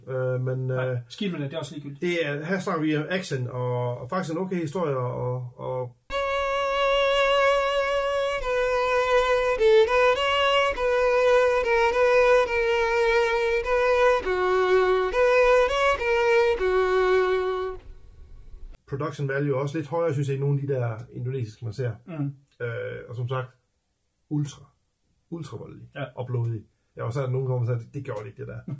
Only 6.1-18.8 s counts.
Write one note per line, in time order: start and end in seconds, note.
6.10 8.41 C#5
8.41 9.57 B4
9.58 9.87 A4
9.87 10.15 B4
10.15 10.73 C#5
10.76 11.63 B4
11.63 11.92 A#4
11.92 12.46 B4
12.46 13.63 A#4
13.64 14.22 B4
14.24 15.12 F#4
15.12 15.68 B4
15.68 15.97 C#5
15.98 16.57 A#4
16.59 17.75 F#4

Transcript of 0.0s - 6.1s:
Øh, men Nej, øh, skidt med det, det er også ligegyldigt. det er, her snakker vi om action, og, og faktisk en okay historie, og, og